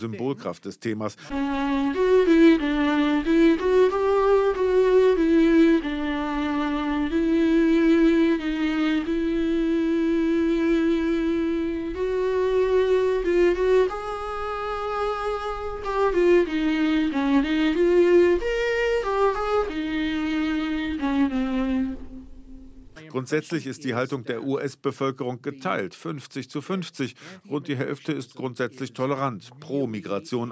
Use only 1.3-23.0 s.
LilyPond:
\new Staff \with { instrumentName = "viola" } { \time 4/4 \tempo 4 = 93 cis'4 fis'8 e'8 d'4 e'8 fis'8 | g'4 fis'4 e'4 d'4~ | d'4 e'2 dis'4 | e'1~ |
e'8 fis'2 f'8 fis'8 gis'8~ | gis'2~ gis'8 g'8 f'8 dis'8~ | dis'8 cis'8 dis'8 f'4 ais'4 g'8 | gis'8 dis'2 cis'8 c'4 | }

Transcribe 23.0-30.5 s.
Grundsätzlich ist die Haltung der US-Bevölkerung geteilt, 50 zu 50. Rund die Hälfte ist grundsätzlich tolerant, pro Migration